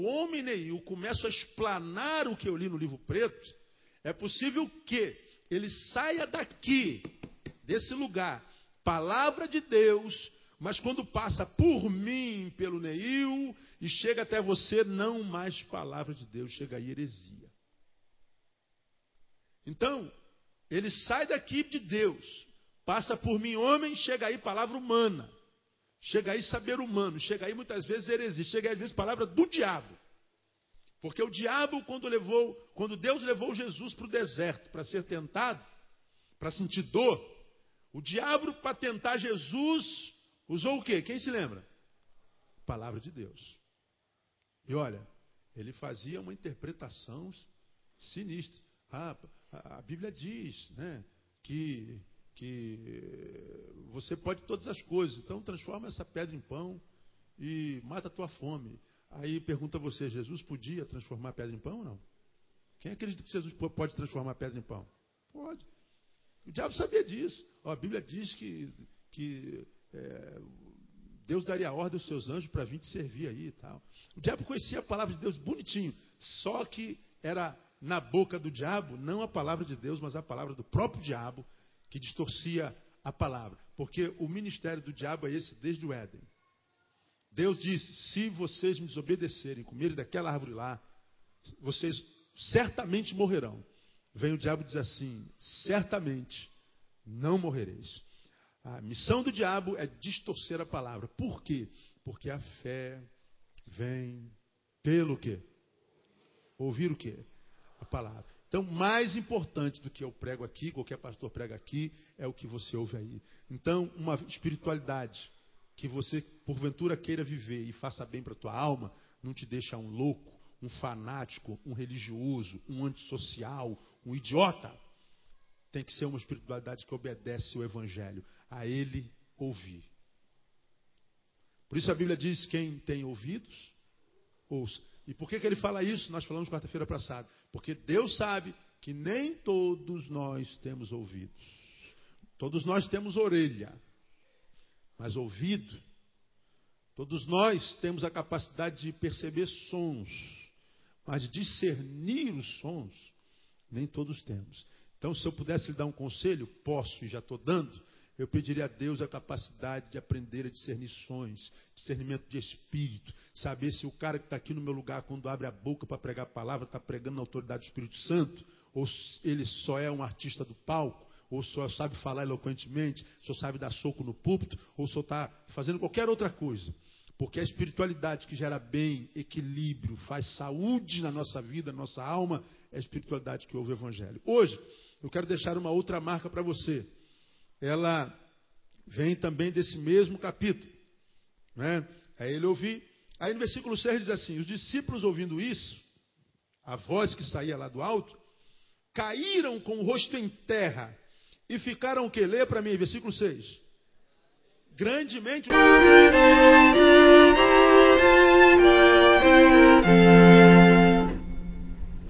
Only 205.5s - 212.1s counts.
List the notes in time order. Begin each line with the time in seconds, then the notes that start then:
205.50 D#4 G4 A#4 G5
205.80 D4 F4
206.10 C4 D#4 C5 A5
206.72 F4 D5 A#5
206.78 D4
207.34 E4 G4 C5
207.97 F4 A5
208.58 A#3 D5 G5
209.20 C4 E4 C5
209.52 A#4
209.82 F3 C4 A4 F5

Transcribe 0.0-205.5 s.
homem Neil, começo a explanar o que eu li no livro preto, é possível que ele saia daqui, desse lugar, palavra de Deus, mas quando passa por mim, pelo Neil, e chega até você, não mais palavra de Deus, chega aí heresia. Então, ele sai daqui de Deus, passa por mim, homem, chega aí palavra humana. Chega aí saber humano, chega aí muitas vezes heresia, chega aí às vezes palavra do diabo. Porque o diabo, quando levou, quando Deus levou Jesus para o deserto para ser tentado, para sentir dor, o diabo, para tentar Jesus, usou o quê? Quem se lembra? Palavra de Deus. E olha, ele fazia uma interpretação sinistra. Ah, a Bíblia diz né, que que você pode todas as coisas, então transforma essa pedra em pão e mata a tua fome. Aí pergunta você, Jesus podia transformar pedra em pão ou não? Quem acredita que Jesus pode transformar pedra em pão? Pode. O diabo sabia disso. Ó, a Bíblia diz que, que é, Deus daria ordem aos seus anjos para vir te servir aí e tal. O diabo conhecia a palavra de Deus bonitinho, só que era na boca do diabo, não a palavra de Deus, mas a palavra do próprio diabo, que distorcia a palavra. Porque o ministério do diabo é esse desde o Éden. Deus disse: se vocês me desobedecerem, comerem daquela árvore lá, vocês certamente morrerão. Vem o diabo e diz assim: certamente não morrereis. A missão do diabo é distorcer a palavra. Por quê? Porque a fé vem pelo quê? Ouvir o quê? A palavra. Então, mais importante do que eu prego aqui, qualquer pastor prega aqui, é o que você ouve aí. Então, uma espiritualidade que você, porventura, queira viver e faça bem para a tua alma, não te deixa um louco, um fanático, um religioso, um antissocial, um idiota. Tem que ser uma espiritualidade que obedece o Evangelho, a ele ouvir. Por isso a Bíblia diz: quem tem ouvidos, ouça. E por que, que ele fala isso? Nós falamos quarta-feira passada. Porque Deus sabe que nem todos nós temos ouvidos. Todos nós temos orelha, mas ouvido. Todos nós temos a capacidade de perceber sons, mas discernir os sons, nem todos temos. Então, se eu pudesse lhe dar um conselho, posso e já estou dando eu pediria a Deus a capacidade de aprender a discernir sons, discernimento de espírito, saber se o cara que está aqui no meu lugar, quando abre a boca para pregar a palavra, está pregando na autoridade do Espírito Santo, ou ele só é um artista do palco, ou só sabe falar eloquentemente, só sabe dar soco no púlpito, ou só está fazendo qualquer outra coisa. Porque a espiritualidade que gera bem, equilíbrio, faz saúde na nossa vida, na nossa alma, é a espiritualidade que ouve o Evangelho. Hoje, eu quero deixar uma outra marca para você ela vem também desse mesmo capítulo. Né? Aí ele ouvi. Aí no versículo 6 diz assim: Os discípulos ouvindo isso, a voz que saía lá do alto, caíram com o rosto em terra e ficaram o que? Lê para mim, versículo 6. Grandemente